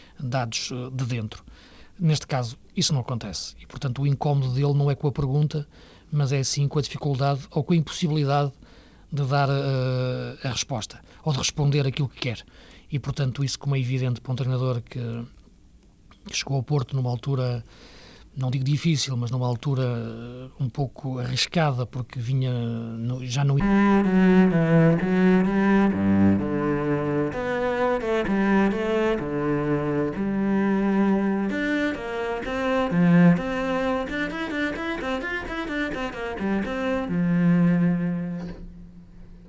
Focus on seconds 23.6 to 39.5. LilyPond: \new Staff \with { instrumentName = "cello" } { \time 4/4 \tempo 4 = 129 g4 fis4 e4 fis4 | g4 g,4 d2 | b4. a8 g4 a4 | d2 g2~ |
g4 d'4 ais4 c'4 | f4 c'4. d'8 e'8 d'8 | e'8 c'8 f'8 e'8 d'8 c'8 ais8 g8 | c'4 f2. | }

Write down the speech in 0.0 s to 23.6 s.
dados eh, de dentro. Neste caso, isso não acontece, e portanto o incómodo dele não é com a pergunta, mas é sim com a dificuldade ou com a impossibilidade de dar uh, a resposta ou de responder aquilo que quer. E, portanto, isso, como é evidente para um treinador que, que chegou ao Porto numa altura, não digo difícil, mas numa altura uh, um pouco arriscada, porque vinha no, já no